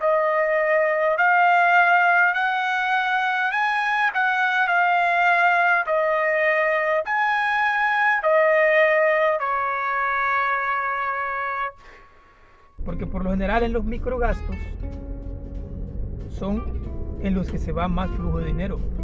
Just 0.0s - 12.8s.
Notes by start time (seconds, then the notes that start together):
0.00 D#5
1.17 F5
2.34 F#5
3.51 G#5
4.14 F#5
4.67 F5
5.86 D#5
7.05 G#5
8.22 D#5
9.40 C#5